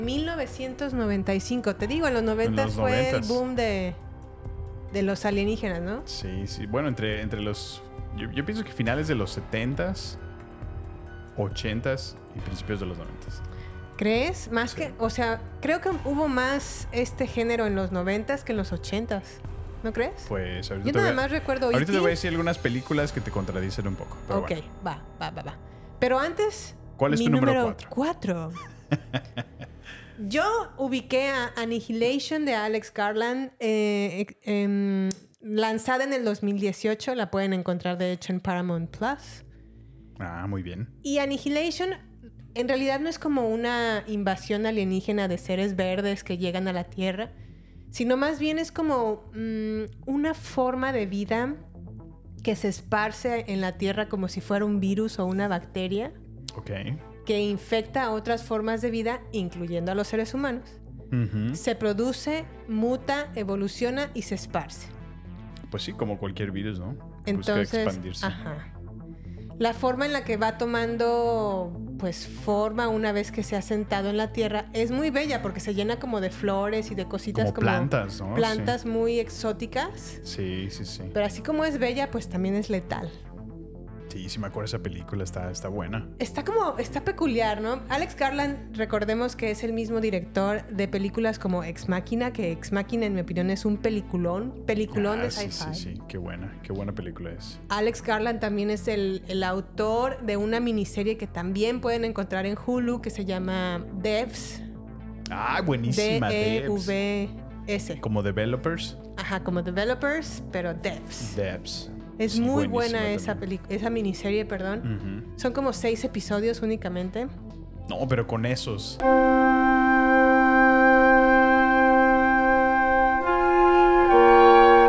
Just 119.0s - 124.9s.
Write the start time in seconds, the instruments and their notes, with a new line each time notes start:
119.00 bassoon C4, clarinet E4, oboe C5, flute G5
123.19 bassoon F4, clarinet F4, flute G#5
124.07 bassoon A#3, oboe C#5, flute G5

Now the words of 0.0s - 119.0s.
1995. Te digo, en los 90 los fue el 90s. boom de, de los alienígenas, ¿no? Sí, sí. Bueno, entre, entre los. Yo, yo pienso que finales de los 70s, 80s y principios de los 90s. ¿Crees? Más que, o sea, creo que hubo más este género en los 90s que en los 80s. ¿No crees? Pues ahorita Yo nada más recuerdo Ahorita te voy a decir algunas películas que te contradicen un poco. pero ok, bueno. va, va, va, va. Pero antes. ¿Cuál es mi tu número número cuatro? Yo ubiqué a Annihilation de Alex Garland, eh, eh, em, lanzada en el 2018. La pueden encontrar, de hecho, en Paramount Plus. Ah, muy bien. Y Annihilation en realidad no es como una invasión alienígena de seres verdes que llegan a la Tierra, sino más bien es como mm, una forma de vida que se esparce en la Tierra como si fuera un virus o una bacteria Ok. que infecta a otras formas de vida, incluyendo a los seres humanos. Se produce, muta, evoluciona y se esparce. Pues sí, como cualquier virus, ¿no? Busca Entonces, expandirse. ajá. La forma en la que va tomando pues forma una vez que se ha sentado en la tierra es muy bella porque se llena como de flores y de cositas Como como, plantas, ¿no? plantas muy exóticas. Sí, sí, sí. Pero así como es bella, pues también es letal. Sí, sí me acuerdo esa película, está, está buena. Está como, está peculiar, ¿no? Alex Garland, recordemos que es el mismo director de películas como Ex Máquina, que Ex Máquina en mi opinión es un peliculón, peliculón Ah, de sí, sci-fi. sí, sí, qué buena, qué buena película es. Alex Garland también es el, el autor de una miniserie que también pueden encontrar en Hulu que se llama Devs. Ah, buenísima, Devs. D-E-V-S. Como developers, Ajá, como developers, pero Devs. devs. Es muy buena esa, esa miniserie, perdón. Son como seis episodios únicamente. No, pero con esos.